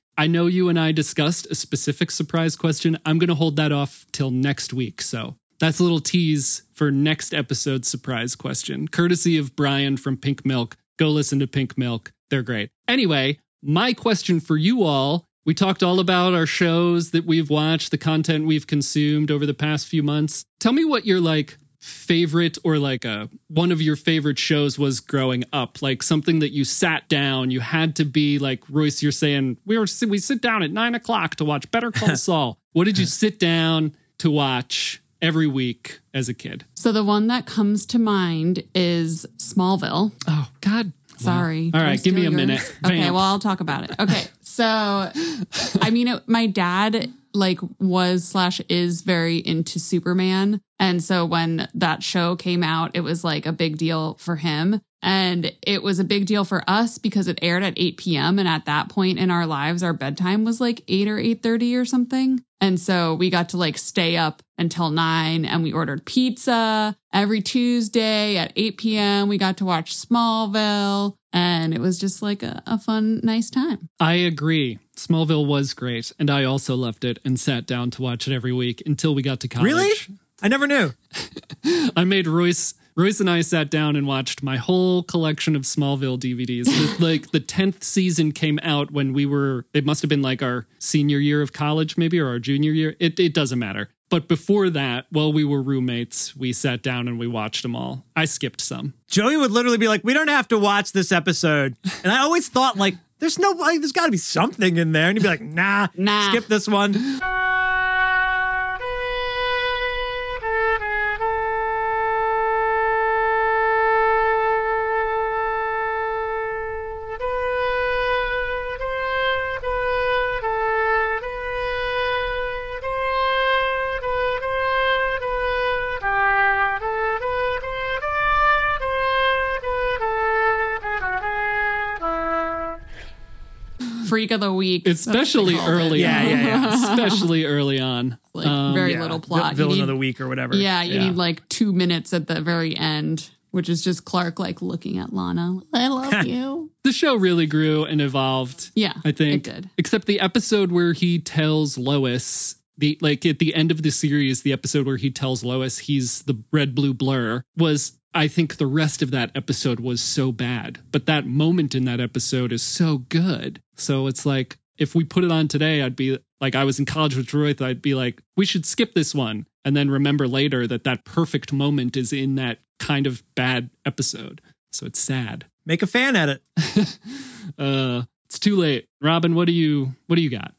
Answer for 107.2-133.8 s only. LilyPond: \new Staff \with { instrumentName = "oboe" } { \time 4/4 \tempo 4 = 75 fis'2 b'2 | a'8 gis'8 a'2.~ | a'1~ | a'8 b'2 c''4 b'8~ |
b'8 a'4 b'2 c''8~ | c''4 b'8 c''4 b'4 g'8~ | g'8 a'8 b'8 c''8 d''4 c''4 | b'8 a'4 gis'16 fis'16 gis'4 e'4 | }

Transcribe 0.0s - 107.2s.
I know you and I discussed a specific surprise question. I'm going to hold that off till next week. So that's a little tease for next episode's surprise question, courtesy of Brian from Pink Milk. Go listen to Pink Milk. They're great. Anyway, my question for you all we talked all about our shows that we've watched, the content we've consumed over the past few months. Tell me what your like favorite or like a one of your favorite shows was growing up, like something that you sat down, you had to be like Royce. You're saying we were we sit down at nine o'clock to watch Better Call Saul. What did you sit down to watch every week as a kid? So the one that comes to mind is Smallville. Oh God. Sorry. Wow. All right, give me a yours? minute. Okay, well, I'll talk about it. Okay, so I mean, it, my dad like was slash is very into Superman, and so when that show came out, it was like a big deal for him. And it was a big deal for us because it aired at 8 p.m. And at that point in our lives, our bedtime was like 8 or 8.30 or something. And so we got to like stay up until 9 and we ordered pizza every Tuesday at 8 p.m. We got to watch Smallville and it was just like a, a fun, nice time. I agree. Smallville was great, and I also loved it and sat down to watch it every week until we got to college. Really? I never knew. I made Royce. Royce and I sat down and watched my whole collection of Smallville DVDs. The- like the tenth season came out when we were. It must have been like our senior year of college, maybe, or our junior year. It it doesn't matter. But before that, while we were roommates, we sat down and we watched them all. I skipped some. Joey would literally be like, "We don't have to watch this episode," and I always thought like, "There's no, like, there's got to be something in there," and you'd be like, "Nah, Nah. skip this one."